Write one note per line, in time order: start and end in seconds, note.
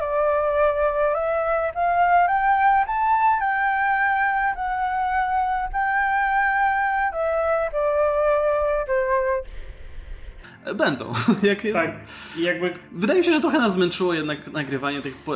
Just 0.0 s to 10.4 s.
0.00 1.14 D5
1.14 1.71 E5
1.74 2.27 F5
2.27 2.84 G5
2.86 3.40 A5
3.40 4.54 G5
4.55 5.69 F#5
5.72 7.12 G5
7.12 7.69 E5
7.72 8.86 D5
8.86 9.44 C5